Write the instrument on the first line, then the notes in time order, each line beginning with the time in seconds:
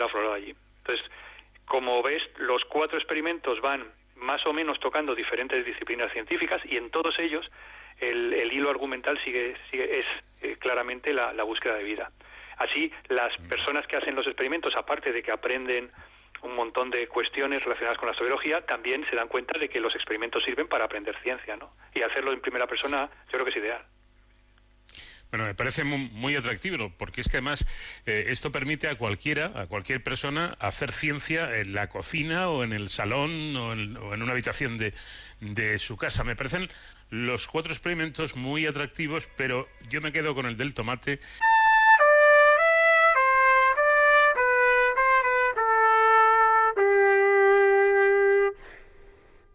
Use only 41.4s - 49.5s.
trumpet
41.40 A5
41.99 D5
42.57 E5
43.15 C5
43.76 D5
44.35 B4
44.95 C5
45.22 B4
45.56 A4
46.76 G4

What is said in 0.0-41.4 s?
aflorado allí. Entonces, como ves, los cuatro experimentos van más o menos tocando diferentes disciplinas científicas y en todos ellos el, el hilo argumental sigue, sigue es eh, claramente la, la búsqueda de vida. Así, las personas que hacen los experimentos, aparte de que aprenden un montón de cuestiones relacionadas con la astrobiología, también se dan cuenta de que los experimentos sirven para aprender ciencia, ¿no? Y hacerlo en primera persona, yo creo que es ideal. Bueno, me parece muy, muy, atractivo, porque es que además eh, esto permite a cualquiera, a cualquier persona, hacer ciencia en la cocina o en el salón o en, o en una habitación de, de su casa. Me parecen los cuatro experimentos muy atractivos, pero yo me quedo con el del tomate